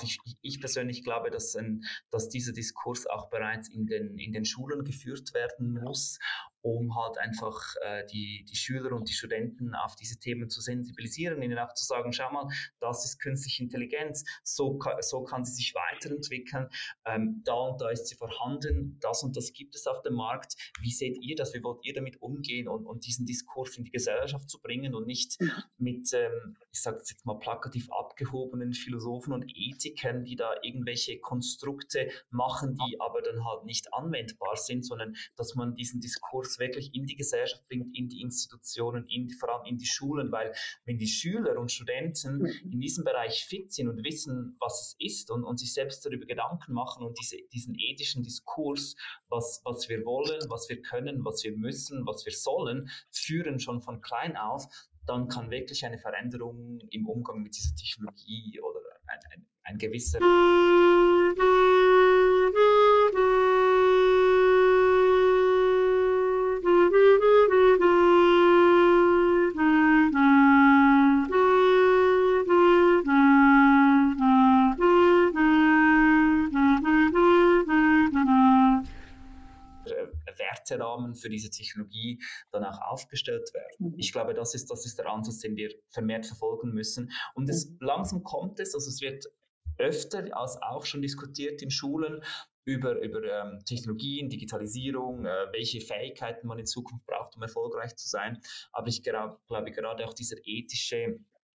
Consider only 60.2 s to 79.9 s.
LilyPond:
\new Staff \with { instrumentName = "clarinet" } { \time 4/4 \tempo 4 = 103 f'2 fis'2 | gis'4 fis'2.~ | fis'2. f'8 g'8 | gis'8 fis'8 f'2. |
dis'4 cis'2 fis'4~ | fis'4 f'4 cis'2 | c'4 f'4 dis'2 | cis'8 dis'8 f'4 dis'8. cis'16 c'4 | }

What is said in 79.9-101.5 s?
äh, Werterahmen für diese Technologie dann auch aufgestellt werden. Mhm. Ich glaube, das ist, das ist der Ansatz, den wir vermehrt verfolgen müssen. Und es, mhm. langsam kommt es, also es wird öfter als auch schon diskutiert in Schulen über, über ähm, Technologien, Digitalisierung, äh, welche Fähigkeiten man in Zukunft braucht, um erfolgreich zu sein. Aber ich glaube, gerade auch dieser ethische